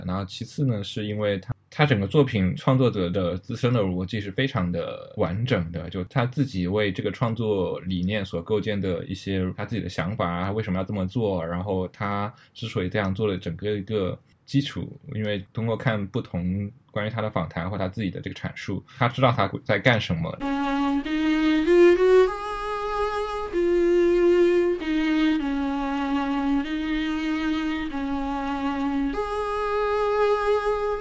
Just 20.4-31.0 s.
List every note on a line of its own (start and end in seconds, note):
20.40 21.02 C#4
21.05 21.66 D#4
21.66 21.95 F4
21.95 22.27 F#4
22.27 23.52 G#4
23.52 24.78 F4
24.80 25.39 D#4
25.39 26.64 C#4
26.64 27.89 D#4
27.91 29.13 C#4
29.13 31.01 G#4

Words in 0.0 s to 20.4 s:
然后其次呢，是因为它他整个作品创作者的自身的逻辑是非常的完整的，就他自己为这个创作理念所构建的一些他自己的想法啊，为什么要这么做，然后他之所以这样做的整个一个。基础，因为通过看不同关于他的访谈或他自己的这个阐述，他知道他在干什么。